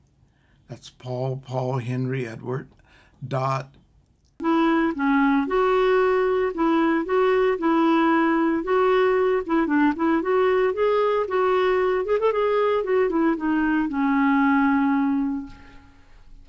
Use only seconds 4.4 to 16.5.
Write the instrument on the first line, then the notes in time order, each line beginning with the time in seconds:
clarinet
4.40 E4
4.94 C#4
5.47 F#4
6.54 E4
7.05 F#4
7.58 E4
8.63 F#4
9.46 E4
9.67 D4
9.96 E4
10.22 F#4
10.73 G#4
11.28 F#4
12.05 G#4
12.19 A4
12.32 G#4
12.84 F#4
13.09 E4
13.36 D#4
13.88 C#4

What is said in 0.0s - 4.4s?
that's Paul Paul Henry Edward, dot